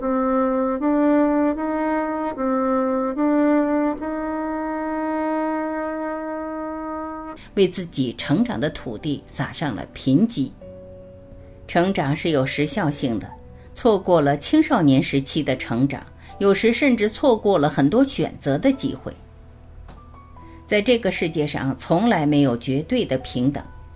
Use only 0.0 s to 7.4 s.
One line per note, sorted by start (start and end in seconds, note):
0.00 0.79 C4
0.79 1.55 D4
1.55 2.35 D#4
2.36 3.15 C4
3.15 3.95 D4
4.00 7.36 D#4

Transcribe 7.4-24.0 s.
为自己成长的土地撒上了贫瘠。成长是有时效性的，错过了青少年时期的成长，有时甚至错过了很多选择的机会。在这个世界上，从来没有绝对的平等。